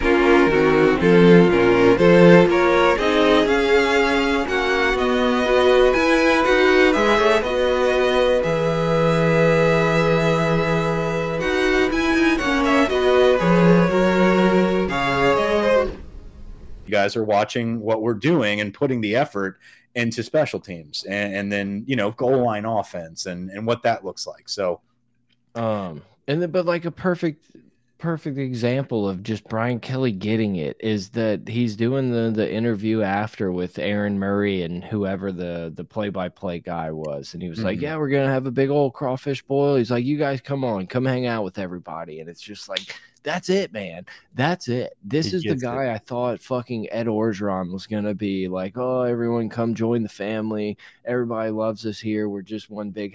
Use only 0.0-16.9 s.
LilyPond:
<<
  \new Staff \with { instrumentName = "violin" } { \time 4/4 \tempo 4 = 121 ais'2 a'4 ais'4 | c''4 cis''4 dis''4 f''4~ | f''4 fis''4 dis''2 | gis''4 fis''4 e''4 dis''4~ |
dis''4 e''2.~ | e''2. fis''4 | gis''4 fis''8 e''8 dis''4 cis''4~ | cis''2 f''4 dis''4 | }
  \new Staff \with { instrumentName = "violin" } { \time 4/4 f'4 fis'4 f'2 | a'4 ais'4 gis'2~ | gis'4 fis'2 b'4~ | b'2~ b'8 cis''8 b'4~ |
b'1~ | b'1~ | b'4 cis''4 b'2 | ais'2 cis''4. c''8 | }
  \new Staff \with { instrumentName = "viola" } { \time 4/4 cis'4 c'2 cis'4 | f'2 dis'4 cis'4~ | cis'2 b4 fis'4 | e'4 fis'4 gis'4 fis'4~ |
fis'4 gis'2.~ | gis'2. fis'4 | e'4 cis'4 fis'4 gis'4 | fis'2 gis'4.~ gis'16 fis'16 | }
  \new Staff \with { instrumentName = "cello" } { \time 4/4 ais4 dis4 f4 ais,4 | f4 ais4 c'4 cis'4~ | cis'4 ais4 b2 | e'4 dis'4 gis8 a8 b4~ |
b4 e2.~ | e2. dis'4 | e'8 dis'8 ais4 b4 f4 | fis2 cis4 gis4 | }
>>